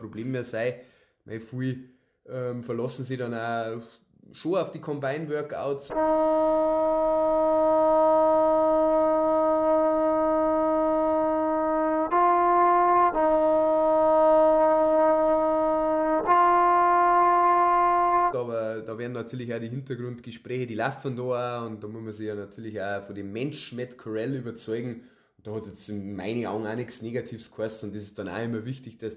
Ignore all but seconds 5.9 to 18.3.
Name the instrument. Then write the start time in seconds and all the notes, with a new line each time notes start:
trombone
5.90 D#4
12.11 F4
13.13 D#4
16.26 F4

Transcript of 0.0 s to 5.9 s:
Problem mehr sein. Weil viel ähm, verlassen sie dann auch schon auf die Combine-Workouts,